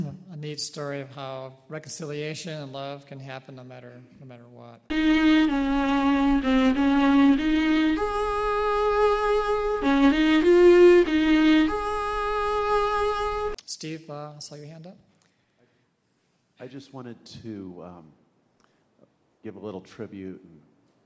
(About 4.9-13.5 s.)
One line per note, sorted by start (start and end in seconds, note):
4.90 5.48 D#4
5.48 6.41 C#4
6.43 6.74 C4
6.75 7.37 C#4
7.38 7.96 D#4
7.96 9.82 G#4
9.82 10.11 C#4
10.11 10.42 D#4
10.42 11.04 F4
11.06 11.68 D#4
11.68 13.53 G#4